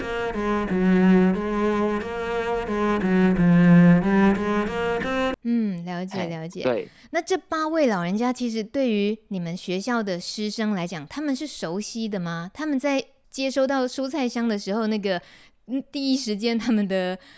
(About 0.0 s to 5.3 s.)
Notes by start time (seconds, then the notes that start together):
0.00 A#3
0.33 G#3
0.70 F#3
1.34 G#3
2.01 A#3
2.67 G#3
3.02 F#3
3.37 F3
4.02 G3
4.36 G#3
4.67 A#3
5.03 C4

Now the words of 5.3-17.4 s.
嗯，了解了解。对，那这八位老人家其实对于你们学校的师生来讲，他们是熟悉的吗？他们在接收到蔬菜箱的时候，那个嗯，第一时间他们的